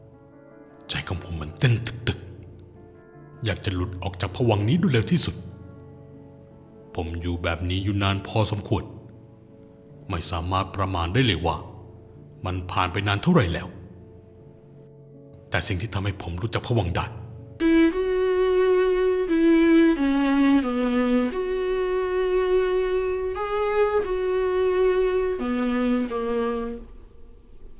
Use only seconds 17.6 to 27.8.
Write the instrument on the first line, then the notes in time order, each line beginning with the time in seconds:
viola
17.60 E4
17.91 F#4
19.28 E4
19.96 C#4
20.62 B3
21.32 F#4
23.35 G#4
24.05 F#4
25.39 B3
26.09 A#3